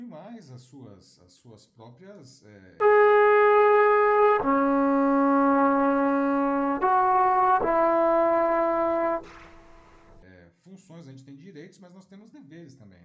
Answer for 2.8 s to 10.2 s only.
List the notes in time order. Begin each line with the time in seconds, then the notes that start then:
2.80 G#4
4.41 C#4
6.81 F#4
7.63 E4